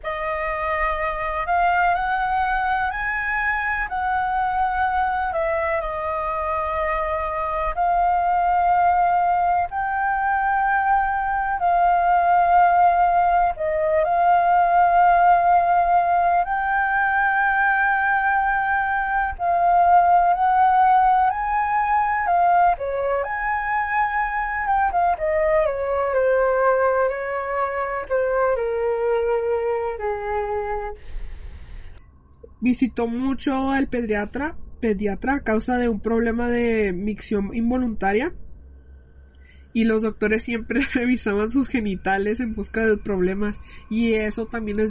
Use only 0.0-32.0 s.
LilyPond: \new Staff \with { instrumentName = "flute" } { \time 4/4 \tempo 4 = 62 dis''4. f''8 fis''4 gis''4 | fis''4. e''8 dis''2 | f''2 g''2 | f''2 dis''8 f''4.~ |
f''4 g''2. | f''4 fis''4 gis''4 f''8 cis''8 | gis''4. g''16 f''16 dis''8 cis''8 c''4 | cis''4 c''8 ais'4. gis'4 | }